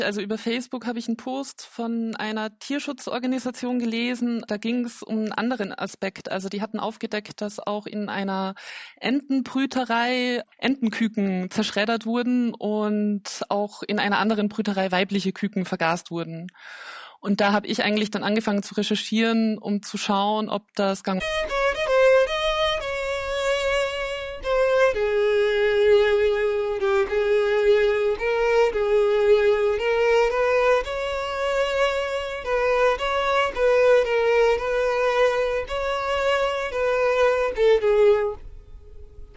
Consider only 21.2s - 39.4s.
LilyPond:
\new Staff \with { instrumentName = "violin" } { \time 4/4 \tempo 4 = 112 dis''8 cis''8 dis''16 c''8. dis''4 cis''4~ | cis''2 c''4 gis'4~ | gis'2~ gis'8 g'8 gis'4~ | gis'4 ais'4 gis'2 |
ais'4 b'4 cis''2~ | cis''4 b'4 cis''4 b'4 | ais'4 b'2 cis''4~ | cis''4 b'4. a'8 gis'4 | }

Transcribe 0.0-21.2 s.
Also über Facebook habe ich einen Post von einer Tierschutzorganisation gelesen. Da ging es um einen anderen Aspekt. Also die hatten aufgedeckt, dass auch in einer Entenbrüterei Entenküken zerschreddert wurden und auch in einer anderen Brüterei weibliche Küken vergast wurden. Und da habe ich eigentlich dann angefangen zu recherchieren, um zu schauen, ob das gang